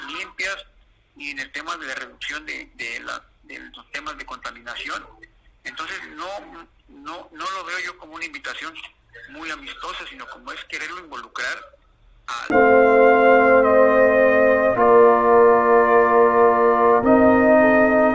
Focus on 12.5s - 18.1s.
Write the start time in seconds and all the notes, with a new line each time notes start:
12.50 A3 C4 C5 F5
13.63 D#5
14.75 A#3 F4 A#4 D5
17.02 C4 D#4 D#5
17.59 A4